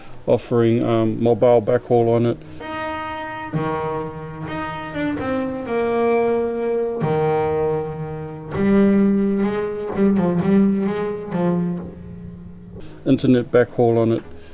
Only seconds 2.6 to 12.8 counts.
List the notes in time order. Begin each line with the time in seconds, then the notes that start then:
2.60 D#4
3.53 D#3
4.47 D#4
4.94 D4
5.19 C4
5.66 A#3
7.01 D#3
8.54 G3
9.43 G#3
9.95 G3
10.17 F3
10.42 G3
10.86 G#3
11.32 F3